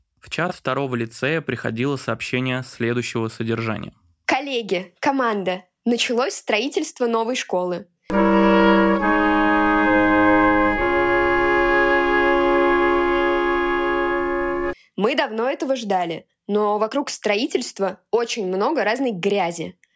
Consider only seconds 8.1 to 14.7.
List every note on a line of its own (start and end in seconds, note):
8.10 8.98 G3
8.10 8.99 E4
8.10 8.99 A#4
8.10 9.85 C#5
8.99 9.88 G#3
8.99 10.76 D#4
8.99 14.73 G#4
9.85 10.77 G#2
9.85 10.73 C5
10.76 14.73 C#3
10.76 14.73 F4
10.76 14.73 C#5